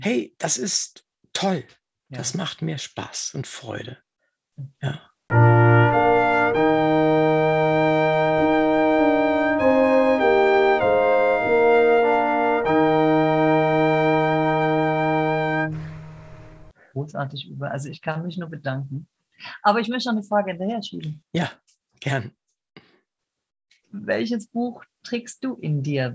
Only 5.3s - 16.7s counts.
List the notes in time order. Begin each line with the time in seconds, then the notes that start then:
5.30 A#2 D4 F4 A#4
5.90 A#3 A#4 F5
6.53 D#3 D#4 G5
8.39 D#4
8.98 D4
9.57 C4 C5 G#5
10.18 A#3 G4 G5
10.79 G#3 C5 F5
11.41 A#3 A#4
12.02 D4
12.65 D#3 D#4 G5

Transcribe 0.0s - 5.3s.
Hey, das ist toll. Ja. Das macht mir Spaß und Freude. Ja.